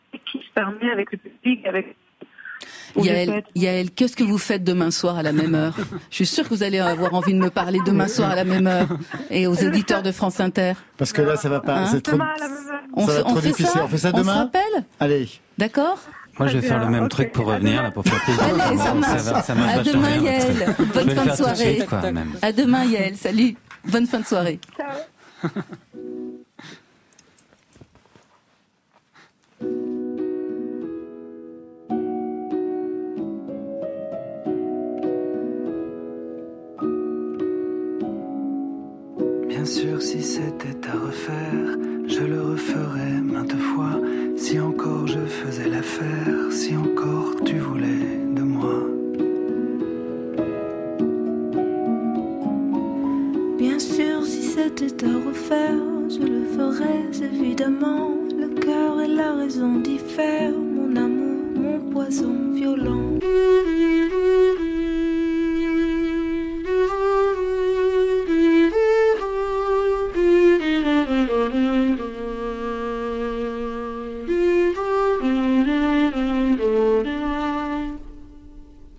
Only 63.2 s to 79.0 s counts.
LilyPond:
\new Staff \with { instrumentName = "viola" } { \time 4/4 \tempo 4 = 130 fis'4 e'4 fis'4 e'4~ | e'2.~ e'8 fis'8 | g'4 fis'2 e'4 | a'4 g'2 f'4 |
dis'8 d'8 c'8 ais8 c'4 ais4~ | ais1 | f'4 g'4 c'4 d'4 | c'4 a4 d'2 | }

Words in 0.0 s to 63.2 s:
qui se permet avec le public, avec Yael, Yael, qu'est-ce que vous faites demain soir à la même heure Je suis sûre que vous allez avoir envie de me parler demain soir à la même heure et aux auditeurs de France Inter. Parce que là, ça va pas. Hein c'est trop... Demain. On, Ça va on trop fait difficile. ça On fait ça On se demain rappelle Allez. D'accord Moi, je vais faire le même truc pour revenir, demain. là, pour faire plaisir. Allez, ça marche. va, ça marche À demain, bien, Yael. Bonne fin de soirée. suite, quoi, même. À demain Yael, salut. Bonne fin de soirée. Ciao. Sûr, si c'était à refaire, je le referais maintes fois. Si encore je faisais l'affaire, si encore tu voulais de moi. Bien sûr, si c'était à refaire, je le ferais évidemment. Le cœur et la raison diffèrent, mon amour, mon poison violent.